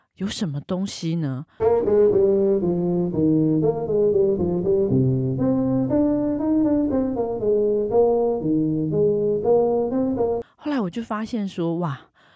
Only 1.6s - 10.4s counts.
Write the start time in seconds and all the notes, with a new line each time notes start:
1.60 A#3
1.85 G#3
2.11 G3
2.61 F3
3.13 D#3
3.62 A#3
3.87 G#3
4.12 G3
4.38 F3
4.64 G3
4.89 C3
5.38 C4
5.89 D4
6.39 D#4
6.64 D4
6.91 C4
7.16 A#3
7.40 G#3
7.90 A#3
8.40 D#3
8.91 G#3
9.43 A#3
9.90 C4
10.16 A#3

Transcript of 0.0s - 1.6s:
有什么东西呢？